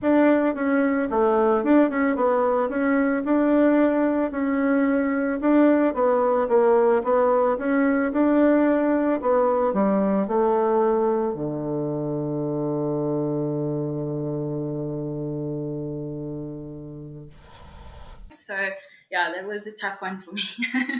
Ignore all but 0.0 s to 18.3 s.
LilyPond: \new Staff \with { instrumentName = "bassoon" } { \time 4/4 \tempo 4 = 111 d'4 cis'4 a4 d'8 cis'8 | b4 cis'4 d'2 | cis'2 d'4 b4 | ais4 b4 cis'4 d'4~ |
d'4 b4 g4 a4~ | a4 d2.~ | d1~ | d1 | }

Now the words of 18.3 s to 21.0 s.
So yeah that was a tough one for me.